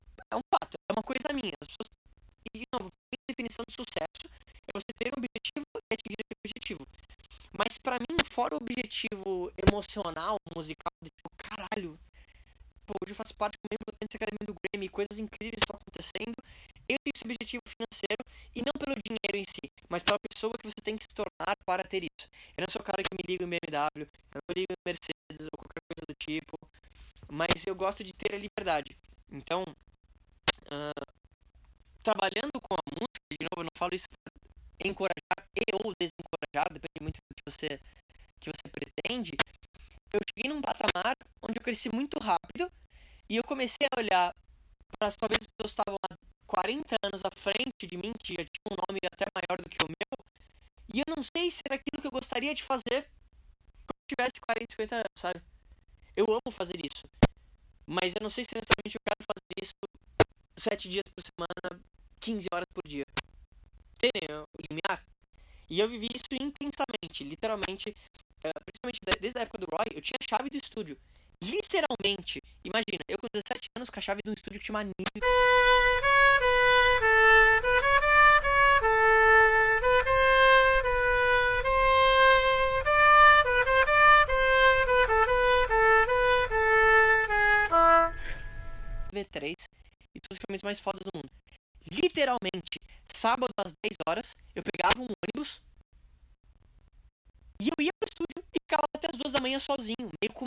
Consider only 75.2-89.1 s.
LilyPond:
\new Staff \with { instrumentName = "oboe" } { \time 4/4 \tempo 4 = 149 b'2 cis''4 b'4~ | b'8 a'4. b'8 cis''8 d''4 | cis''4 a'2~ a'8 b'8 | c''2 b'2 |
c''2. d''4~ | d''8 b'8 c''8 d''4 c''4. | b'8 a'8 b'4 a'4 b'4 | a'2 gis'4 e'4 | }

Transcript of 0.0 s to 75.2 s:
é um fato, é uma coisa minha. Pessoas, e, de novo, a definição de sucesso é você ter um objetivo e atingir aquele objetivo. Mas para mim, fora o objetivo emocional, musical, tipo, caralho, hoje eu faço parte de uma importante academia do Grammy, coisas incríveis estão acontecendo. Eu tenho esse objetivo financeiro e não pelo dinheiro em si, mas pela pessoa que você tem que se tornar para ter isso. Eu não sou o cara que me liga em BMW, eu não ligo em Mercedes ou qualquer coisa do tipo, mas eu gosto de ter a liberdade. Então, ah, trabalhando com a música, de novo, eu não falo isso pra encorajar e ou desencorajar, depende muito do que você, que você pretende. Eu cheguei num patamar onde eu cresci muito rápido e eu comecei a olhar para as pessoas que estavam há 40 anos à frente de mim, que já tinham um nome até maior do que o meu, e eu não sei se era aquilo que eu gostaria de fazer quando eu tivesse 40, 50 anos, sabe? Eu amo fazer isso, mas eu não sei se necessariamente eu quero fazer isso 7 dias por semana, 15 horas por dia. Entendem o limiar? E eu vivi isso intensamente, literalmente, eh, principalmente de- desde a época do Roy, eu tinha a chave do estúdio. Literalmente, imagina, eu com 17 anos com a chave de um estúdio que chama Neve